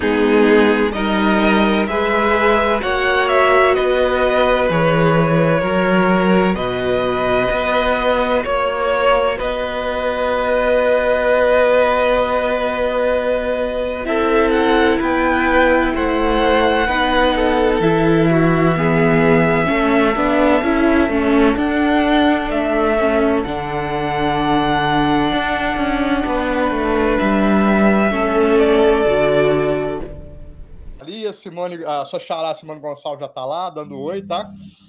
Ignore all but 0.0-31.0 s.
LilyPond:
<<
  \new Staff \with { instrumentName = "violin" } { \time 4/4 \tempo 4 = 64 gis'4 dis''4 e''4 fis''8 e''8 | dis''4 cis''2 dis''4~ | dis''4 cis''4 dis''2~ | dis''2. e''8 fis''8 |
g''4 fis''2 e''4~ | e''2. fis''4 | e''4 fis''2.~ | fis''4 e''4. d''4. | }
  \new Staff \with { instrumentName = "violin" } { \time 4/4 dis'4 ais'4 b'4 cis''4 | b'2 ais'4 b'4~ | b'4 cis''4 b'2~ | b'2. a'4 |
b'4 c''4 b'8 a'4 fis'8 | gis'4 a'2.~ | a'1 | b'2 a'2 | }
  \new Staff \with { instrumentName = "viola" } { \time 4/4 b4 dis'4 gis'4 fis'4~ | fis'4 gis'4 fis'2~ | fis'1~ | fis'2. e'4~ |
e'2 dis'4 e'4 | b4 cis'8 d'8 e'8 cis'8 d'4~ | d'8 cis'8 d'2.~ | d'2 cis'4 fis'4 | }
  \new Staff \with { instrumentName = "cello" } { \time 4/4 gis4 g4 gis4 ais4 | b4 e4 fis4 b,4 | b4 ais4 b2~ | b2. c'4 |
b4 a4 b4 e4~ | e4 a8 b8 cis'8 a8 d'4 | a4 d2 d'8 cis'8 | b8 a8 g4 a4 d4 | }
>>